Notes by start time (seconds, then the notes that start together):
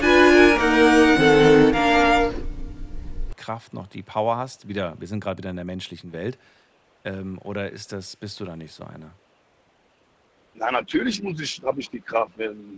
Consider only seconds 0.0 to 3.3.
0.00 D4 F4 B4 G#5
0.32 A#4
0.54 A#3 D#4 F#5
1.15 D#3 C4 A4
1.72 A#3 D4 A#4 F5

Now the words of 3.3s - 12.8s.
Kraft, noch die Power hast? Wieder, wir sind gerade wieder in der menschlichen Welt. Ähm, oder ist das, bist du da nicht so einer? Na, natürlich muss ich, habe ich die Kraft.